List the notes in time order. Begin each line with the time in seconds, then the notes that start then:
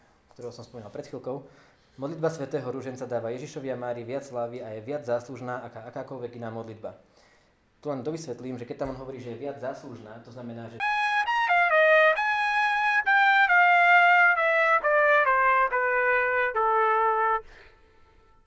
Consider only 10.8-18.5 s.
10.80 G#5
11.26 A#5
11.48 F5
11.70 D#5
12.15 G#5
13.05 G5
13.48 F5
14.36 E5
14.83 D5
15.25 C5
15.71 B4
16.54 A4